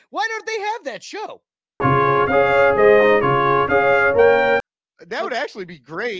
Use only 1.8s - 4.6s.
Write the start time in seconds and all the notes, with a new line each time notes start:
1.80 C#3 F4 G#4 C#5
2.27 C#4 G#4 C#5 F5
2.75 G#3 C5 D#5
3.00 D#4
3.21 C#3 F4 G#4 C#5
3.67 C#4 G#4 C#5 F5
4.14 A#3 A#4 G5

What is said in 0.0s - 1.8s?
Why don't they have that show?